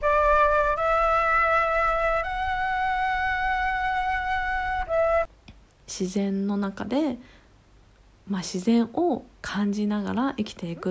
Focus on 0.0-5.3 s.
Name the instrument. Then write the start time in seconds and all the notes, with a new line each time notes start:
flute
0.01 D5
0.76 E5
2.23 F#5
4.86 E5